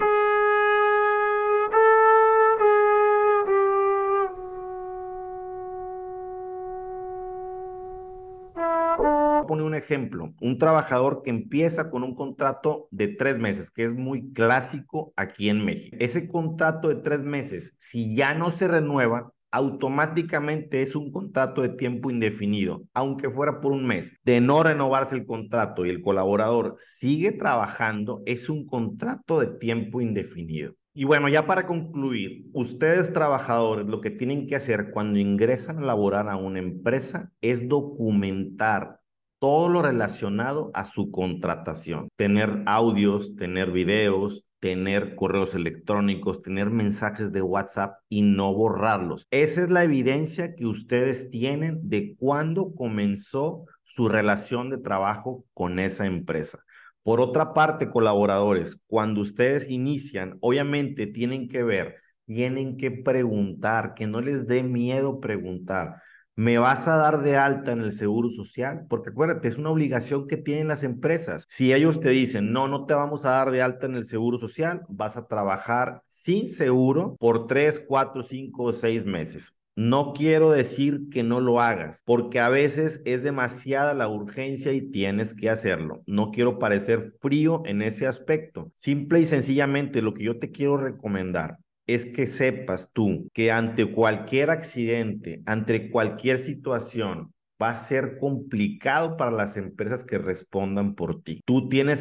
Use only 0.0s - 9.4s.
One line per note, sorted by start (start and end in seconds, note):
0.00 1.71 G#4
1.71 2.57 A4
2.59 3.45 G#4
3.46 4.29 G4
4.29 8.56 F#4
8.56 8.98 E4
9.01 9.43 D4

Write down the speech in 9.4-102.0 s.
a poner un ejemplo. Un trabajador que empieza con un contrato de tres meses, que es muy clásico aquí en México. Ese contrato de tres meses, si ya no se renueva, automáticamente es un contrato de tiempo indefinido, aunque fuera por un mes. De no renovarse el contrato y el colaborador sigue trabajando, es un contrato de tiempo indefinido. Y bueno, ya para concluir, ustedes trabajadores lo que tienen que hacer cuando ingresan a laborar a una empresa es documentar todo lo relacionado a su contratación. Tener audios, tener videos, tener correos electrónicos, tener mensajes de WhatsApp y no borrarlos. Esa es la evidencia que ustedes tienen de cuándo comenzó su relación de trabajo con esa empresa. Por otra parte, colaboradores, cuando ustedes inician, obviamente tienen que ver, tienen que preguntar, que no les dé miedo preguntar me vas a dar de alta en el seguro social, porque acuérdate, es una obligación que tienen las empresas. Si ellos te dicen, no, no te vamos a dar de alta en el seguro social, vas a trabajar sin seguro por tres, cuatro, cinco o seis meses. No quiero decir que no lo hagas, porque a veces es demasiada la urgencia y tienes que hacerlo. No quiero parecer frío en ese aspecto. Simple y sencillamente lo que yo te quiero recomendar es que sepas tú que ante cualquier accidente, ante cualquier situación, va a ser complicado para las empresas que respondan por ti. Tú tienes